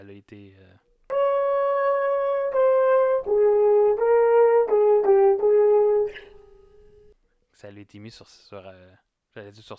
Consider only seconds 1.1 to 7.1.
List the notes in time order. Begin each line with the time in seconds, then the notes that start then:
1.10 C#5
2.52 C5
3.26 G#4
3.97 A#4
4.68 G#4
5.04 G4
5.39 G#4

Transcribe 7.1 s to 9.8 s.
que ça a été mis sur sur euh, j'allais dire sur